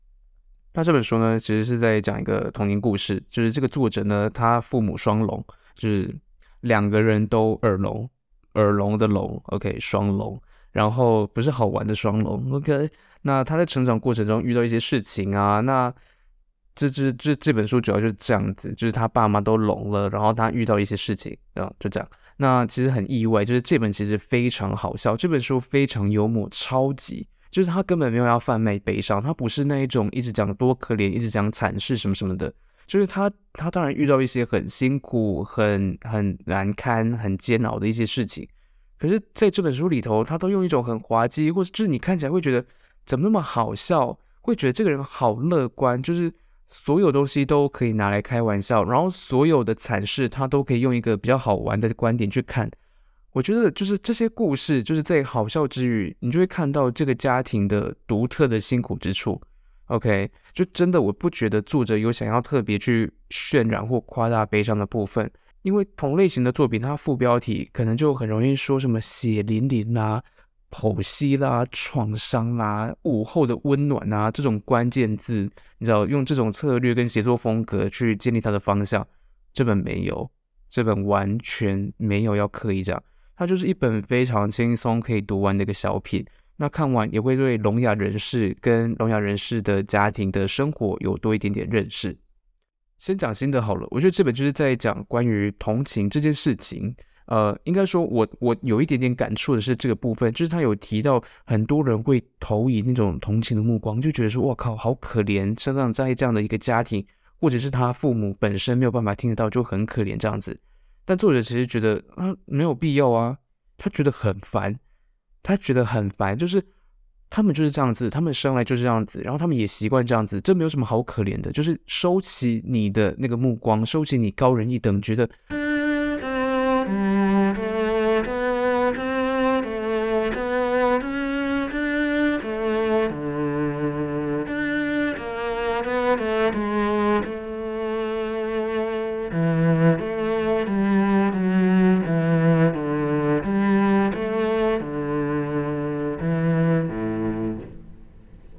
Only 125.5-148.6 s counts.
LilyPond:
\new Staff \with { instrumentName = "cello" } { \time 4/4 \tempo 4 = 87 d'4 c'4 g4 a4 | b4 c'4 a4 b4 | cis'4 d'4 a4 d4~ | d4 d'4 ais4 b8 a8 |
gis4 a2. | e4 a4 g4 fis4 | e4 d4 g4 a4 | d2 e4 a,4 | }